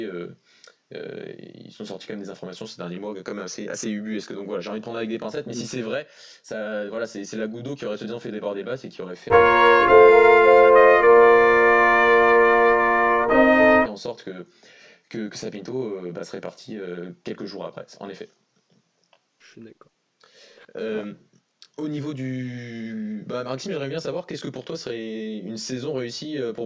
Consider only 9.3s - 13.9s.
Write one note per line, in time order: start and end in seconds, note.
9.30 9.85 A#3
9.30 13.29 F4
9.30 9.85 A#4
9.30 9.87 C#5
9.87 11.00 A3
9.87 10.12 C5
9.87 10.73 F5
10.12 10.41 A#4
10.43 11.00 C5
10.74 11.02 D#5
11.00 13.28 A#3
11.00 13.56 A#4
11.00 13.28 D5
13.28 13.86 C4
13.28 13.86 D#4
13.28 13.86 D#5
13.56 13.85 A4